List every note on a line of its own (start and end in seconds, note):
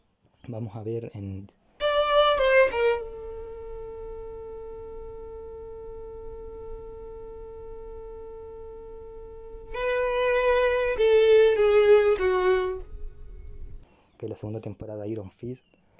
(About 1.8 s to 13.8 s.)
1.80 2.38 D5
2.38 2.69 C5
2.71 3.01 A#4
3.01 9.74 A4
9.74 10.96 B4
10.97 11.55 A4
11.55 12.17 G#4
12.18 12.80 F#4